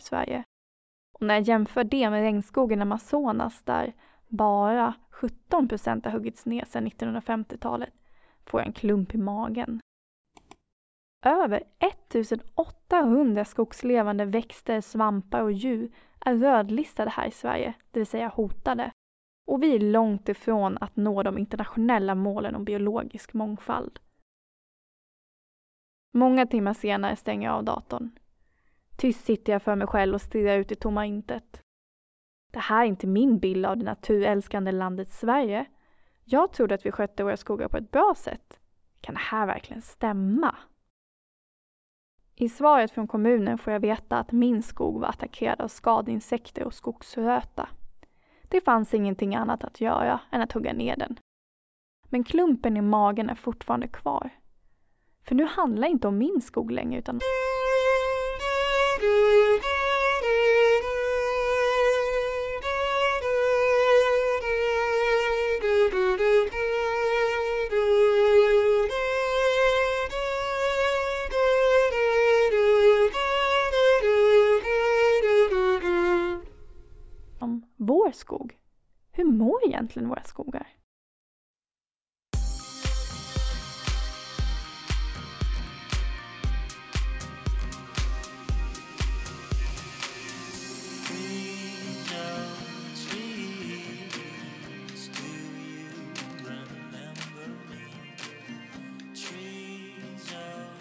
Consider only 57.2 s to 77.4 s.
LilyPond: \new Staff \with { instrumentName = "violin" } { \time 4/4 \tempo 4 = 100 c''2 cis''4 gis'4 | cis''4 ais'4 b'2~ | b'4 cis''4 b'2 | ais'2 gis'8 fis'8 gis'8 ais'8~ |
ais'4. gis'2 c''8~ | c''4. cis''2 c''8~ | c''8 ais'4 gis'4 cis''4 c''8 | gis'4 ais'4 gis'8 fis'8 f'4 | }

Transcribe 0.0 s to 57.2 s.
Sverige. Och när jag jämför det med regnskogen i Amazonas där bara 17 procent har huggits ner sedan 1950-talet får jag en klump i magen. Över 1800 skogslevande växter, svampar och djur är rödlistade här i Sverige, det vill säga hotade. Och vi är långt ifrån att nå de internationella målen om biologisk mångfald. Många timmar senare stänger jag av datorn. Tyst sitter jag för mig själv och stirrar ut i tomma intet. Det här är inte min bild av det naturälskande landet Sverige. Jag trodde att vi skötte våra skogar på ett bra sätt. Kan det här verkligen stämma? I svaret från kommunen får jag veta att min skog var attackerad av skadeinsekter och skogsröta. Det fanns ingenting annat att göra än att hugga ner den. Men klumpen i magen är fortfarande kvar. För nu handlar det inte om min skog längre utan